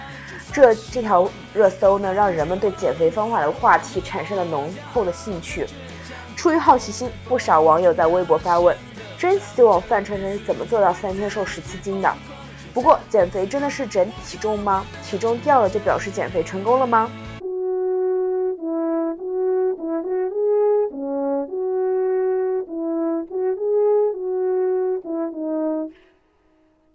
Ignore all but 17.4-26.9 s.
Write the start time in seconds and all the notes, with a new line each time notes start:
17.40 F#4
18.58 E4
19.18 F#4
19.78 E4
20.03 F#4
20.30 G#4
20.91 C#4
21.47 F#4
22.67 E4
23.30 F#4
23.56 G#4
24.13 F#4
25.04 E4
25.32 D#4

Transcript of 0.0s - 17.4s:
这这条热搜呢，让人们对减肥方法的话题产生了浓厚的兴趣。出于好奇心，不少网友在微博发问：“真希望范丞丞是怎么做到三天瘦十七斤的？”不过，减肥真的是整体重吗？体重掉了就表示减肥成功了吗？